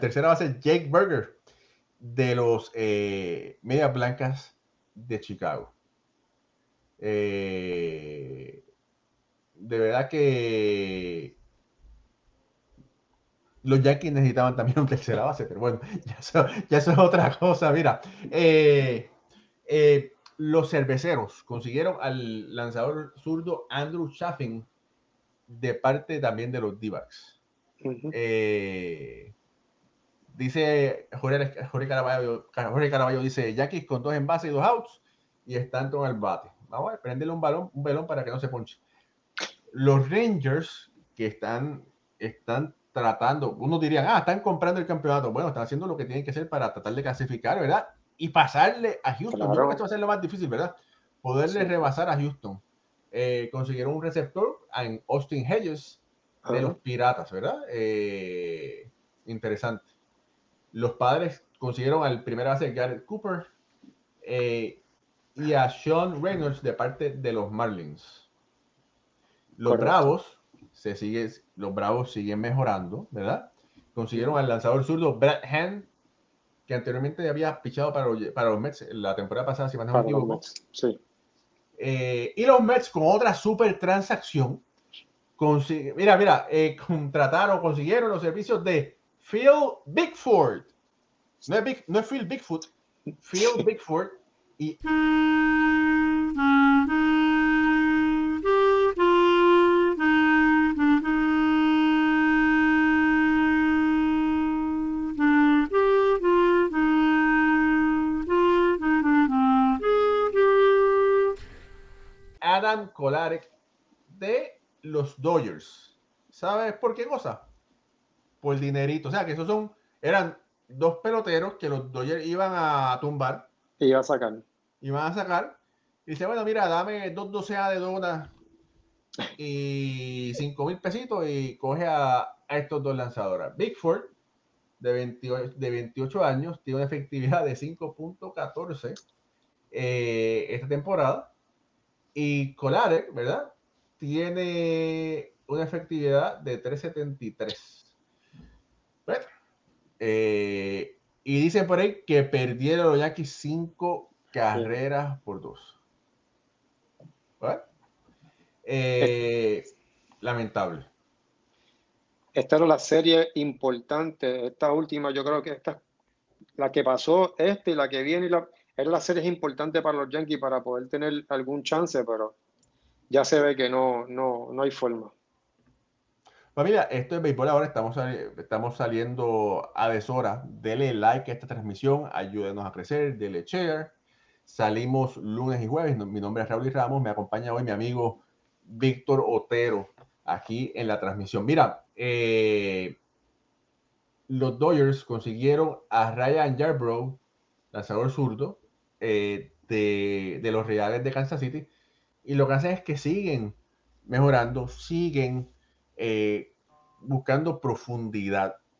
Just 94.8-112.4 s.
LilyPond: \new Staff \with { instrumentName = "clarinet" } { \time 4/4 \tempo 4 = 116 dis'2. cis'4 | dis'2. g'4 | f'2 dis'4. d'8 | dis'1~ |
dis'1 | d'4 g'4 f'4 dis'4~ | dis'2 f'4 dis'8 d'8 | c'4 gis'4 g'2 | }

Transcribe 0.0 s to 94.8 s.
tercera base Jake Berger de los eh, Medias Blancas de Chicago. Eh, de verdad que los Yankees necesitaban también un tercera base, pero bueno, ya eso, ya eso es otra cosa. Mira, eh, eh, los cerveceros consiguieron al lanzador zurdo Andrew Chaffin de parte también de los D-backs. Uh -huh. eh, dice Jorge, Jorge, Caraballo, Jorge Caraballo dice Yankees con dos envases y dos outs y Stanton al bate. Vamos a prenderle un balón, un velón para que no se ponche. Los Rangers que están, están tratando, unos dirían, ah, están comprando el campeonato. Bueno, están haciendo lo que tienen que hacer para tratar de clasificar, ¿verdad? Y pasarle a Houston. Claro. Yo creo que esto va a ser lo más difícil, ¿verdad? Poderle sí. rebasar a Houston. Eh, consiguieron un receptor en Austin Hedges de los Piratas, ¿verdad? Eh, interesante. Los padres consiguieron al primer base Garrett Cooper eh, y a Sean Reynolds de parte de los Marlins. Los Correcto. Bravos se sigue, los Bravos siguen mejorando, ¿verdad? Consiguieron al lanzador zurdo Brad Hand, que anteriormente había pichado para los, para los Mets la temporada pasada, si no me equivoco. Sí. Eh, y los Mets con otra super transacción, mira, mira, eh, contrataron, consiguieron los servicios de Phil Bigford. No es, Big, no es Phil Bigfoot, Phil Bigford y